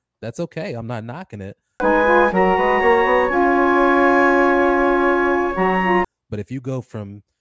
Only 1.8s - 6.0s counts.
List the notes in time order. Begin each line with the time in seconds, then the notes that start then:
1.80 G#3 D#4 B4 G#5
2.04 F4
2.30 F#3 F#4 A#4 A#5
2.57 G#3 B4
2.80 A#3 C#5
3.05 B3
3.28 C#4 F4 G#5
5.52 F#3 F#4 A#5
5.81 F4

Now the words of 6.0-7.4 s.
But if you go from